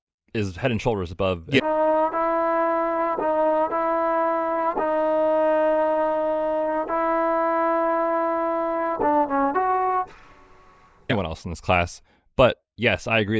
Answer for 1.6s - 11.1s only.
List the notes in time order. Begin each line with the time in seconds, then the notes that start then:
1.60 D#4
2.12 E4
3.19 D#4
3.70 E4
4.78 D#4
6.88 E4
9.01 D4
9.28 C#4
9.54 F#4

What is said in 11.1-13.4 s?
anyone else in this class. But yes, I agree.